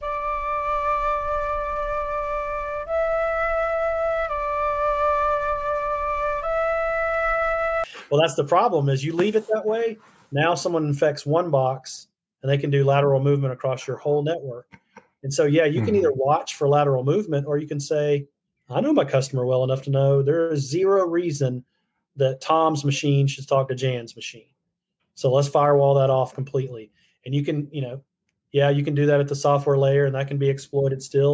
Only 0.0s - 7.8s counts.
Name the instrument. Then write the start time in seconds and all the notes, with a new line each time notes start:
flute
0.01 D5
2.86 E5
4.29 D5
6.42 E5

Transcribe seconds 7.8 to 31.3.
Well, that's the problem is you leave it that way. Now someone infects one box and they can do lateral movement across your whole network. And so, yeah, you can mm-hmm. either watch for lateral movement or you can say, I know my customer well enough to know there is zero reason that Tom's machine should talk to Jan's machine. So let's firewall that off completely. And you can, you know, yeah, you can do that at the software layer and that can be exploited still.